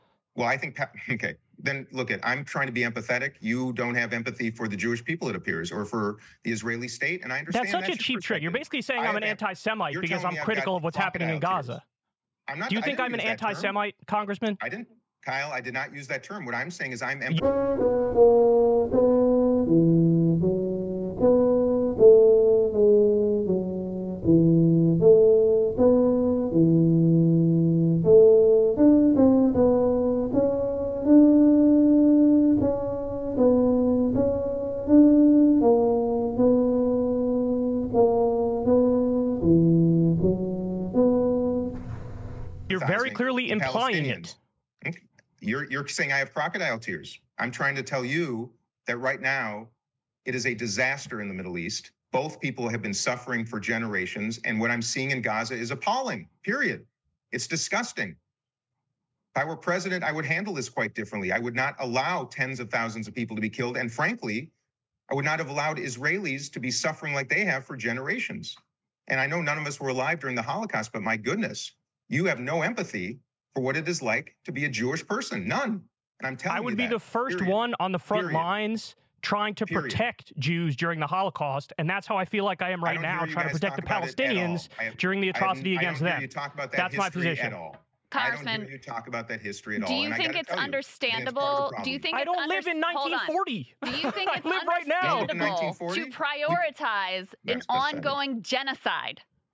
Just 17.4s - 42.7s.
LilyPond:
\new Staff \with { instrumentName = "tuba" } { \time 4/4 \tempo 4 = 79 cis'8 b8 ais4 b4 e4 | fis4 b4 a4 gis4 | fis4 e4 a4 b4 | e2 a4 d'8 c'8 |
b4 cis'4 d'2 | cis'4 b4 cis'4 d'4 | ais4 b2 ais4 | b4 e4 fis4 b4 | }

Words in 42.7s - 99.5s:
You're very clearly implying it. You're you're saying I have crocodile tears. I'm trying to tell you that right now it is a disaster in the Middle East. Both people have been suffering for generations. And what I'm seeing in Gaza is appalling, period. It's disgusting. If I were president, I would handle this quite differently. I would not allow tens of thousands of people to be killed. And frankly, I would not have allowed Israelis to be suffering like they have for generations. And I know none of us were alive during the Holocaust, but my goodness, you have no empathy for what it is like to be a Jewish person. None. And I'm telling you, I would be that, the first period. one on the front period. lines trying to Period. protect Jews during the Holocaust, and that's how I feel like I am right I now, trying to protect the Palestinians have, during the atrocity against them. You talk about that that's my position. At all. Congressman, I don't hear you talk about that history at all. Do you think it's understandable? You, do you think I don't live in 1940? Do you think it's understandable to prioritize an ongoing genocide?